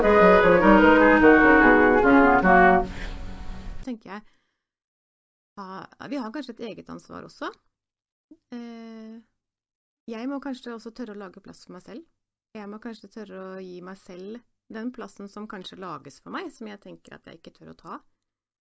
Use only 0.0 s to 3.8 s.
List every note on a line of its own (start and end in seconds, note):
0.00 0.20 G#3
0.00 0.58 G#4
0.00 0.60 B4
0.00 0.41 D#5
0.20 0.40 F#3
0.42 0.62 F3
0.42 0.78 C#5
0.58 0.81 G3
0.58 1.98 D#4
0.58 1.00 A#4
0.78 1.20 G#3
0.78 1.18 B4
1.00 1.20 G#4
1.20 1.40 D#3
1.20 2.02 F#4
1.20 1.60 A#4
1.42 1.60 C#3
1.60 2.00 B2
1.60 2.40 G#4
2.02 2.41 C#3
2.02 2.21 C#4
2.02 2.42 F4
2.21 2.41 B3
2.41 2.81 F#3
2.41 2.83 A#3
2.41 2.82 F#4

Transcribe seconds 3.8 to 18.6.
tenker jeg vi har kanskje et eget ansvar også. Eh, jeg må kanskje også tørre å lage plass for meg selv. Jeg må kanskje tørre å gi meg selv den plassen som kanskje lages for meg, som jeg tenker at jeg ikke tør å ta.